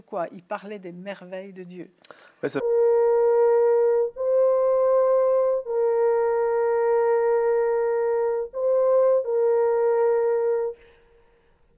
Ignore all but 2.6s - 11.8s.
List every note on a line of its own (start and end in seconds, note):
2.60 4.12 A#4
4.16 5.65 C5
5.65 8.50 A#4
8.53 9.24 C5
9.24 10.76 A#4